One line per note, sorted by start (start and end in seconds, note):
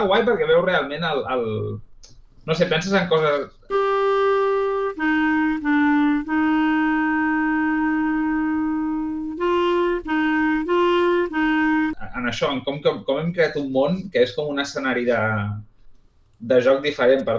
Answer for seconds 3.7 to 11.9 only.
3.70 4.95 G4
4.96 5.59 D#4
5.61 6.24 D4
6.24 9.37 D#4
9.37 10.00 F4
10.05 10.65 D#4
10.65 11.28 F4
11.30 11.93 D#4